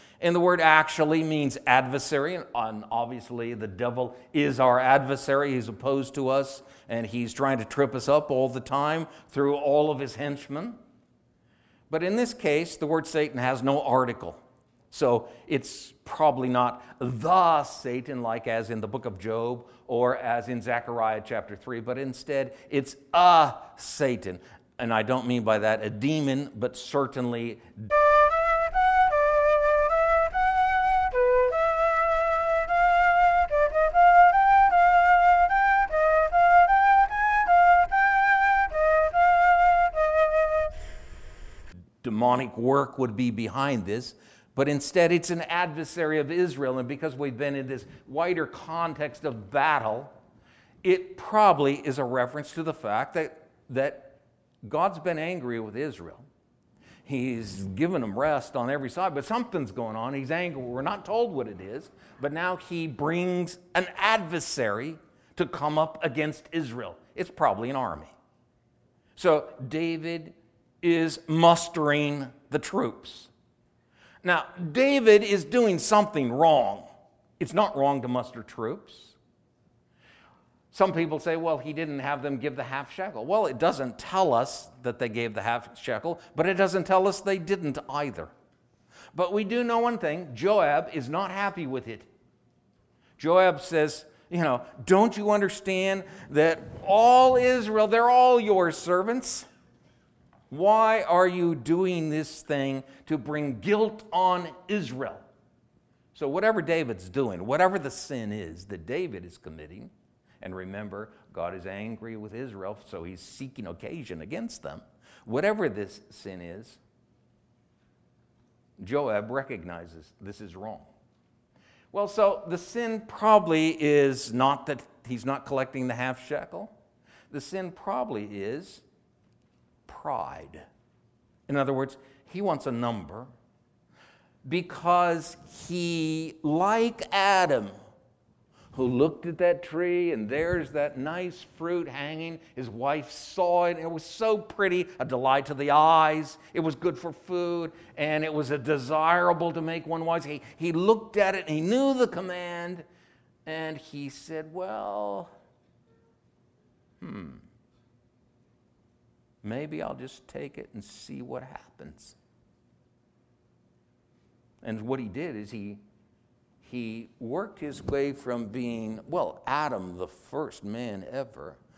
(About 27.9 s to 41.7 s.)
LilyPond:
\new Staff \with { instrumentName = "flute" } { \time 4/4 \tempo 4 = 150 d''4 e''4 fis''4 d''4~ | d''4 e''4 fis''2 | b'4 e''2. | f''2 d''8 dis''8 f''4 |
g''4 f''2 g''4 | dis''4 f''4 g''4 gis''4 | f''4 g''2 dis''4 | f''2 dis''2 | }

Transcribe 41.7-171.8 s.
demonic work would be behind this. But instead, it's an adversary of Israel. And because we've been in this wider context of battle, it probably is a reference to the fact that, that God's been angry with Israel. He's given them rest on every side, but something's going on. He's angry. We're not told what it is, but now he brings an adversary to come up against Israel. It's probably an army. So David is mustering the troops. Now, David is doing something wrong. It's not wrong to muster troops. Some people say, well, he didn't have them give the half shekel. Well, it doesn't tell us that they gave the half shekel, but it doesn't tell us they didn't either. But we do know one thing Joab is not happy with it. Joab says, you know, don't you understand that all Israel, they're all your servants? Why are you doing this thing to bring guilt on Israel? So, whatever David's doing, whatever the sin is that David is committing, and remember, God is angry with Israel, so he's seeking occasion against them. Whatever this sin is, Joab recognizes this is wrong. Well, so the sin probably is not that he's not collecting the half shekel. The sin probably is pride. In other words, he wants a number because he, like Adam, who looked at that tree and there's that nice fruit hanging. His wife saw it. And it was so pretty, a delight to the eyes. It was good for food and it was a desirable to make one wise. He, he looked at it and he knew the command and he said, Well, hmm, maybe I'll just take it and see what happens. And what he did is he he worked his way from being, well, Adam, the first man ever,